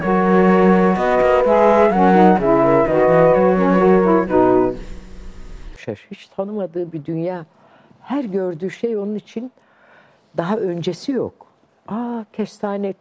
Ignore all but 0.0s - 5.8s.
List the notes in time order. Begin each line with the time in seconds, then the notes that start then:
0.00 F#3 F#4 A#4 C#5
0.95 B3 B4 D#5
1.21 A#3
1.44 G#3 G#4 E5
1.89 F#3 C#4 A#4 F#5
2.14 D#4
2.38 C#3 E4 G#4 E5
2.63 A#4
2.86 D#3 F#4 B4 D#5
3.08 E3
3.33 F#3 C#5
3.56 C#4 A#4
3.72 F#4 B4
3.80 A#4
4.02 E4
4.27 B2 D#4 F#4 B4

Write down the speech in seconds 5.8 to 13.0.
şaş, hiç tanımadığı bir dünya. Her gördüğü şey onun için daha öncesi yok. Aa kestane